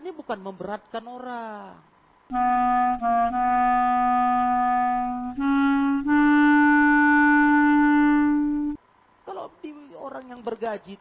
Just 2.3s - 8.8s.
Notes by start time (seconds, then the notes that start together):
2.30 B3
2.99 A#3
3.30 B3
5.36 C#4
6.03 D4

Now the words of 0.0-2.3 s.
ini bukan memberatkan orang.